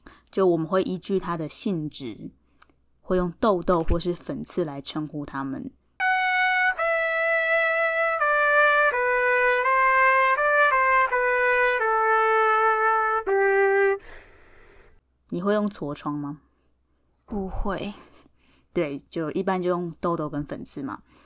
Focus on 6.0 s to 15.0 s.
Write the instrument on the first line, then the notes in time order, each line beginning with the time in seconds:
trumpet
6.00 F#5
6.77 E5
8.19 D5
8.92 B4
9.63 C5
10.36 D5
10.71 C5
11.10 B4
11.79 A4
13.27 G4